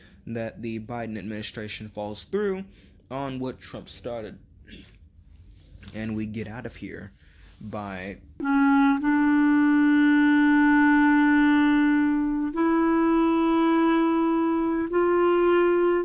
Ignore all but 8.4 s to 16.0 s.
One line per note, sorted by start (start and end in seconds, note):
8.40 8.99 C#4
8.99 12.52 D4
12.53 14.88 E4
14.90 16.04 F4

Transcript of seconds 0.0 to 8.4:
that the Biden administration falls through on what Trump started. And we get out of here by,